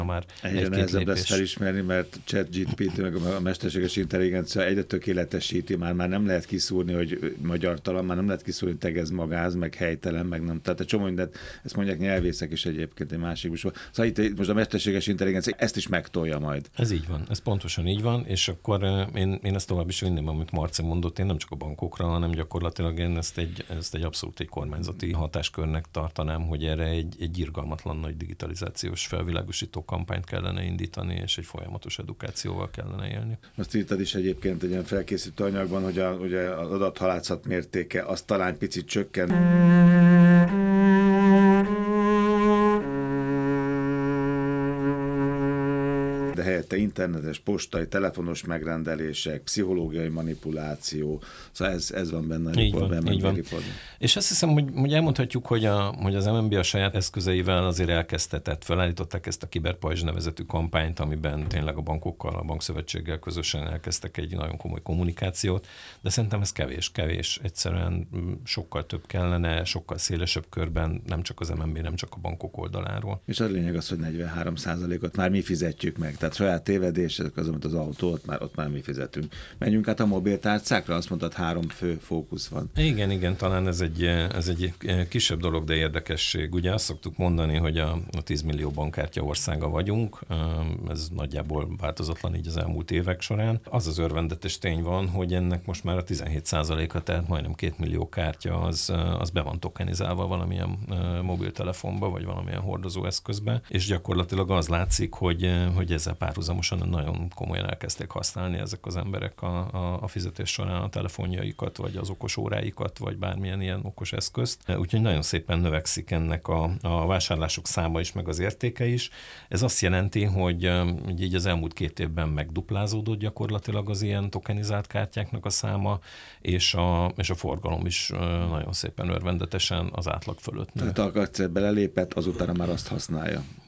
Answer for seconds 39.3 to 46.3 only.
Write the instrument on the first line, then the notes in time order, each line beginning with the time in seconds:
cello
39.30 F3
40.48 G3
41.64 G#3
42.81 C#3